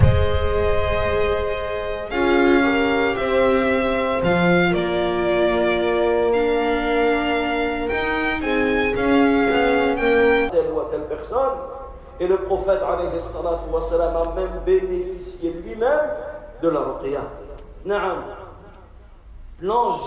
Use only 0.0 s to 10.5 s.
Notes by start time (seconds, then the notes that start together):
0.00 G#3 G#4 C5 D#5
2.09 C#4 F4 G#4 F5
2.63 G4 A#4
3.15 C4 C5 E5
4.22 F3 F4 F5
4.70 A#3 A#4 D5
6.33 D4 F5
7.88 D#4 G5
8.41 C4 G#4 G#5
8.94 C#4 F5
9.49 B3
9.96 A#3 A#4 G5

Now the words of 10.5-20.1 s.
telle ou à telle personne. Et le prophète a même bénéficié lui-même de la ruqya. Naam. L'ange